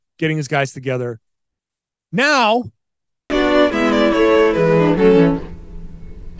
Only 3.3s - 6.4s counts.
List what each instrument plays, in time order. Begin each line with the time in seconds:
3.30 cello B3, viola D4, violin F#4 D5
3.70 cello G#3, viola B3, violin E4 E5
3.91 violin D5
4.12 cello A3, viola A3, violin C#5
4.52 cello E3, viola G#3, violin B4
4.77 violin D4
4.96 cello F#3, viola A3, violin C#4 A4
5.15 cello E3, viola C#4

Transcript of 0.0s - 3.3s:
getting his guys together. Now,